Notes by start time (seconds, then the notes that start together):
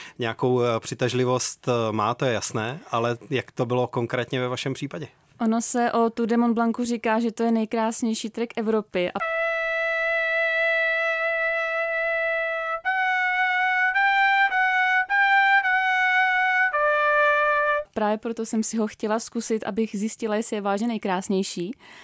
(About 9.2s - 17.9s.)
9.20 E5
12.84 F#5
13.94 G5
14.50 F#5
15.08 G5
15.63 F#5
16.72 D5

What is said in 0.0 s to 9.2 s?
nějakou eh, přitažlivost eh, má, to je jasné, ale jak to bylo konkrétně ve vašem případě? Ono se o Tour de Mont Blancu říká, že to je nejkrásnější trek Evropy a